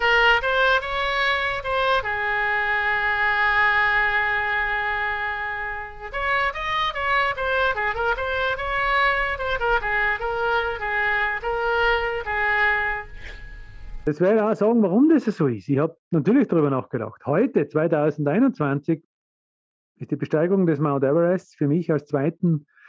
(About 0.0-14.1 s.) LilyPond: \new Staff \with { instrumentName = "oboe" } { \time 4/4 \tempo 4 = 147 ais'4 c''4 cis''2 | c''4 gis'2.~ | gis'1~ | gis'2. cis''4 |
dis''4 cis''4 c''4 gis'8 ais'8 | c''4 cis''2 c''8 ais'8 | gis'4 ais'4. gis'4. | ais'2 gis'2 | }